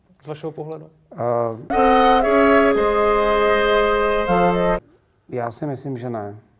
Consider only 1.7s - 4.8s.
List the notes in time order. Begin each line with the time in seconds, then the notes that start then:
1.70 C4 A4 D#5 F#5
2.21 C#4 G#4 C#5 E5
2.74 G#3 C5 D#5
4.26 F3 A4 F5
4.52 D#5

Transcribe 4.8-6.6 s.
já si myslím, že ne.